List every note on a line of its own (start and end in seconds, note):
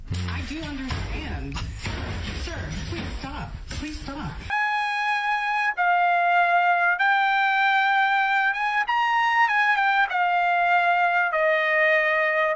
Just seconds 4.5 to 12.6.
4.50 5.74 G#5
5.76 6.99 F5
6.99 8.53 G5
8.53 8.84 G#5
8.87 9.48 A#5
9.48 9.76 G#5
9.76 10.07 G5
10.09 11.32 F5
11.32 12.55 D#5